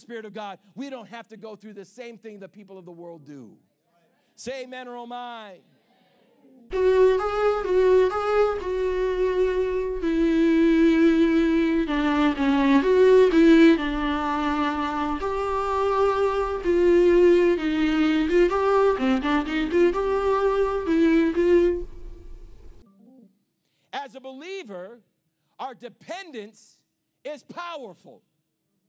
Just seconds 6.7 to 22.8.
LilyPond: \new Staff \with { instrumentName = "viola" } { \time 4/4 \tempo 4 = 127 fis'4 gis'4 fis'4 gis'4 | fis'2. e'4~ | e'2. d'4 | cis'4 fis'4 e'4 d'4~ |
d'2 g'2~ | g'4 f'2 dis'4~ | dis'8 f'8 g'4 c'8 d'8 dis'8 f'8 | g'2 e'4 f'4 | }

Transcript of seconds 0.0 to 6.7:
Spirit of God, we don't have to go through the same thing the people of the world do. Say amen or oh my.